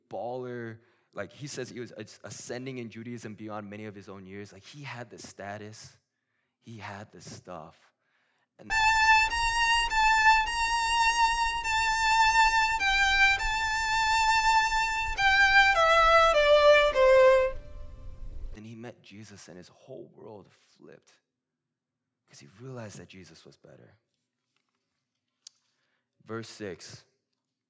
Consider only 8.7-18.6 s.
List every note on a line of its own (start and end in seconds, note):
8.70 9.29 A5
9.30 9.89 A#5
9.90 10.46 A5
10.46 11.63 A#5
11.63 12.79 A5
12.79 13.38 G5
13.39 15.15 A5
15.17 15.74 G5
15.74 16.33 E5
16.33 16.92 D5
16.94 17.53 C5